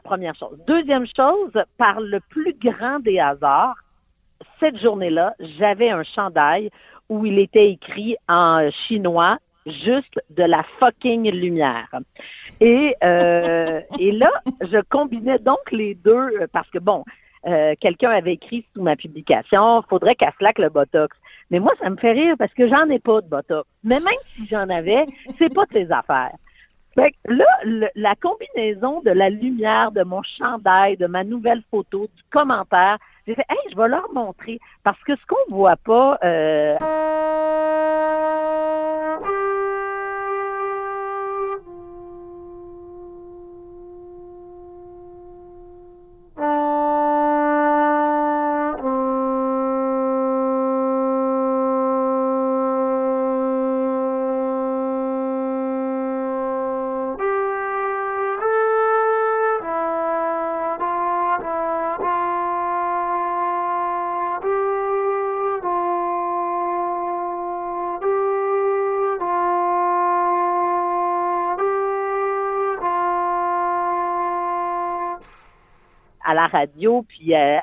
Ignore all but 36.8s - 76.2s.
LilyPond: \new Staff \with { instrumentName = "trombone" } { \time 4/4 \tempo 4 = 50 dis'2 g'2 | f'1 | d'2 c'2~ | c'1~ |
c'4 g'4 a'4 e'4 | f'8 e'8 f'2 g'4 | f'2 g'4 f'4~ | f'4 g'4 f'2 | }